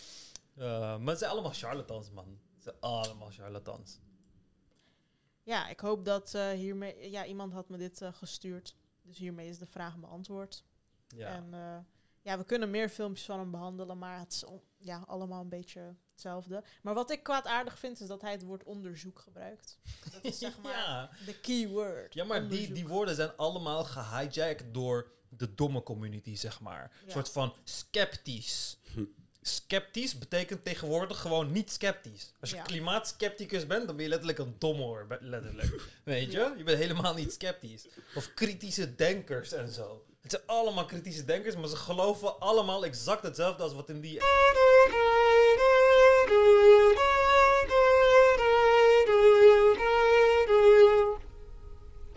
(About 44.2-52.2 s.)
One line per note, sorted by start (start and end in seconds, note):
44.20 44.54 C#5
44.54 44.89 C5
44.91 45.57 A#4
45.57 46.26 C5
46.28 46.96 G#4
46.96 47.66 C#5
47.69 48.37 C5
48.37 49.06 A#4
49.06 49.76 G#4
49.78 50.46 A#4
50.46 51.16 G#4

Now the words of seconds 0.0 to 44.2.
Uh, maar het zijn allemaal charlatans, man. Het zijn allemaal charlatans. Ja, ik hoop dat uh, hiermee... Ja, iemand had me dit uh, gestuurd. Dus hiermee is de vraag beantwoord. Ja. En ja, we kunnen meer filmpjes van hem behandelen, maar het is ja, allemaal een beetje hetzelfde. Maar wat ik kwaadaardig vind, is dat hij het woord onderzoek gebruikt. Dat is zeg maar ja. de keyword. Ja, maar die, die woorden zijn allemaal gehijacked door de domme community, zeg maar. Een soort van sceptisch. Sceptisch betekent tegenwoordig gewoon niet sceptisch. Als je ja. klimaatskepticus bent, dan ben je letterlijk een domhoor, letterlijk. Weet je? Je bent helemaal niet sceptisch. Of kritische denkers en zo. Het zijn allemaal kritische denkers, maar ze geloven allemaal exact hetzelfde als wat in die